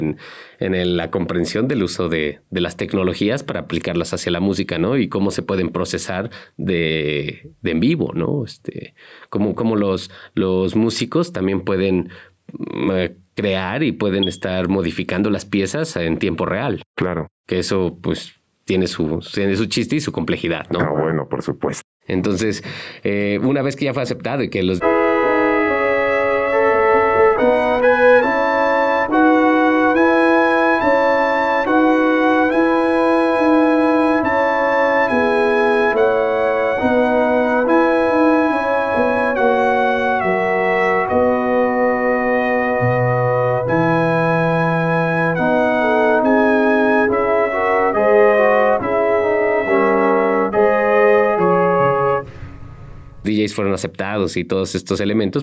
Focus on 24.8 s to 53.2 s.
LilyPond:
<<
  \new Staff \with { instrumentName = "trumpet" } { \time 4/4 \tempo 4 = 70 e''2. fis''8 gis''8 | a''4 fis''4 gis''4 a''4 | fis''4 gis''2 a''4 | gis''4 fis''2 gis''4~ |
gis''4 fis''4 e''4 dis''4~ | dis''2 gis''2 | fis''4 gis''4 e''4 dis''4 | e''2 dis''4 cis''4 | }
  \new Staff \with { instrumentName = "horn" } { \time 4/4 b'4 cis''2 b'4 | cis''4 b'2 cis''4 | b'2. cis''4 | gis'4 cis''4 b'2 |
cis''2 ais'4 b'4~ | b'1~ | b'8 a'8 gis'4. ais'8 c''4 | gis'4 ais'4 c''4 cis''4 | }
  \new Staff \with { instrumentName = "trombone" } { \time 4/4 gis'2 a'4 dis'8 b'8 | e'4 fis'4 e'2 | fis'4 e'2.~ | e'2 dis'4 e'4~ |
e'4 fis'2.~ | fis'2 e'2 | dis'2 e'8 fis'8 gis'8 fis'8 | e'8 dis'8 cis'4 gis'2 | }
  \new Staff \with { instrumentName = "tuba" } { \time 4/4 e'8 dis'8 cis'4~ cis'16 a16 cis'16 a16 b4 | cis'4 dis'4 e'4 cis'4 | dis'4 e'4 dis'4 cis'4 | b4 a4 b4 e'8 dis'8 |
cis'8 b8 ais4 fis4 b4~ | b4 b,4 e2 | b4 c'4 cis'4 gis4 | cis'4 g4 gis4 f8 cis8 | }
>>